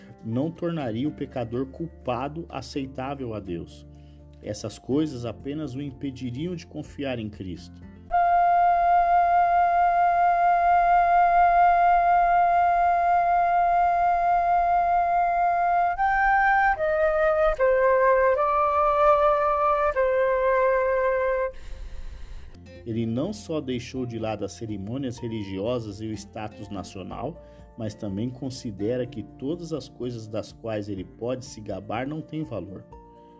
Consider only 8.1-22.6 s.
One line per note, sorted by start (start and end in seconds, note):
8.10 15.96 F5
15.96 16.75 G5
16.76 17.55 D#5
17.58 18.35 C5
18.35 19.93 D5
19.94 21.52 C5